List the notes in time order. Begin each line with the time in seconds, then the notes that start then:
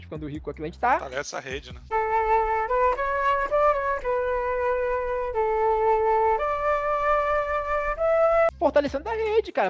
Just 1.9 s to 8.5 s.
1.90 A4
2.68 B4
2.96 C#5
3.50 D5
3.73 C#5
4.02 B4
5.34 A4
6.38 D5
7.96 E5